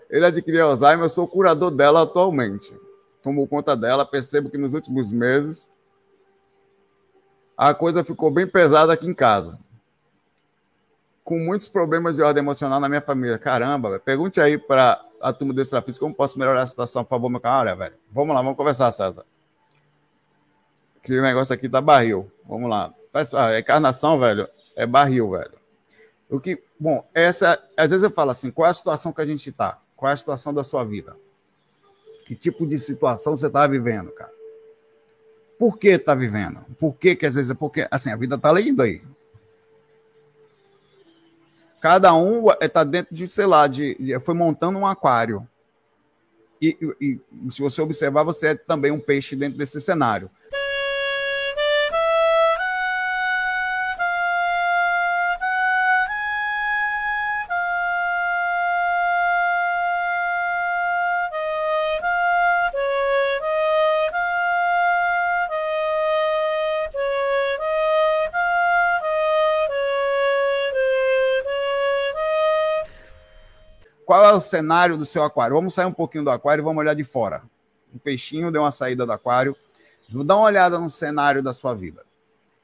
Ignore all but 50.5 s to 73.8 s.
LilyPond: \new Staff \with { instrumentName = "clarinet" } { \time 4/4 \tempo 4 = 86 cis''4. d''8 e''4 fis''4~ | fis''4 f''2 fis''4 | gis''2 f''2~ | f''2.~ f''8 dis''8~ |
dis''8 f''4 cis''4 dis''4 f''8~ | f''4. dis''2 cis''8~ | cis''8 dis''4 f''4 dis''4 cis''8~ | cis''4 c''4 cis''4 dis''4 | }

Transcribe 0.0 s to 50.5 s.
Ele adquiriu Alzheimer, eu sou curador dela atualmente tomou conta dela. Percebo que nos últimos meses a coisa ficou bem pesada aqui em casa. Com muitos problemas de ordem emocional na minha família. Caramba, véio. pergunte aí para a turma do extrafísico como posso melhorar a situação, por favor, meu cara. velho. Vamos lá, vamos conversar, César. Que o negócio aqui tá barril. Vamos lá. A encarnação, velho, é barril, velho. O que, bom, essa, às vezes eu falo assim, qual é a situação que a gente tá? Qual é a situação da sua vida? Que tipo de situação você está vivendo, cara? Por que está vivendo? Por que que às vezes é porque, assim, a vida está indo aí. Cada um está dentro de, sei lá, de, de, foi montando um aquário. E, e, e, se você observar, você é também um peixe dentro desse cenário.